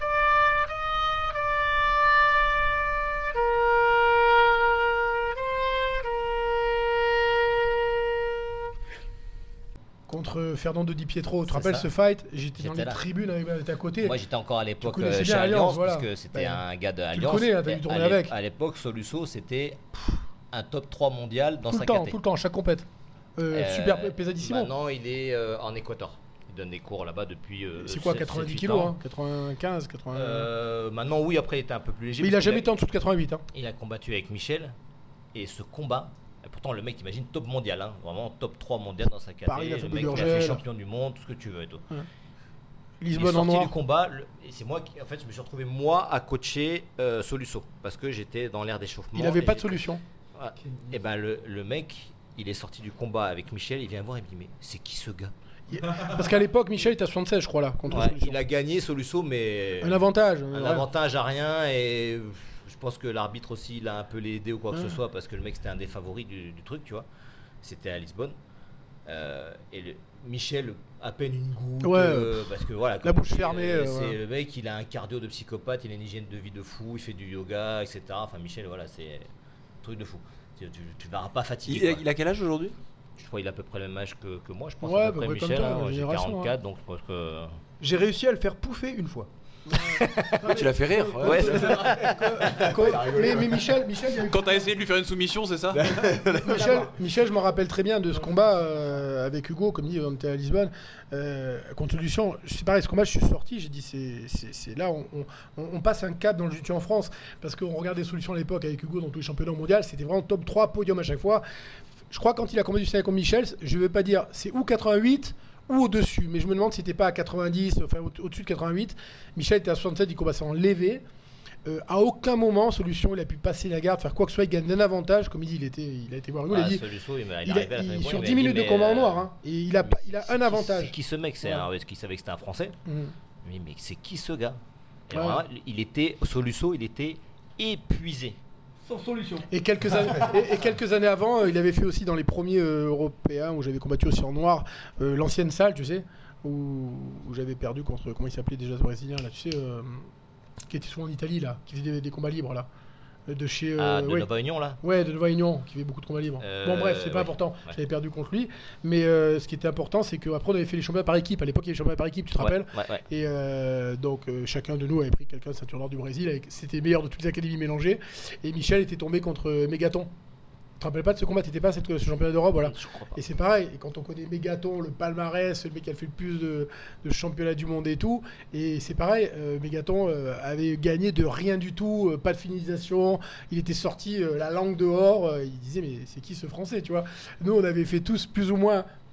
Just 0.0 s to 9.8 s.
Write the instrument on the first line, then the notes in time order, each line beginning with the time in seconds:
oboe
0.00 D5
0.68 D#5
1.34 D5
3.34 A#4
5.35 C5
6.03 A#4